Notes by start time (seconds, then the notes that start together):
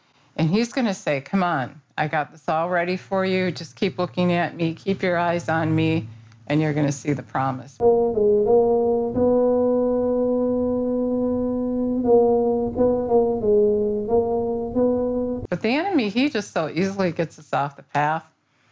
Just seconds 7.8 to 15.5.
7.80 A#3
8.14 G#3
8.45 A#3
9.15 B3
12.04 A#3
12.76 B3
13.08 A#3
13.41 G#3
14.08 A#3
14.75 B3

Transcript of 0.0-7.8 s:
And He's going to say, Come on, I got this all ready for you. Just keep looking at me, keep your eyes on me, and you're going to see the promise.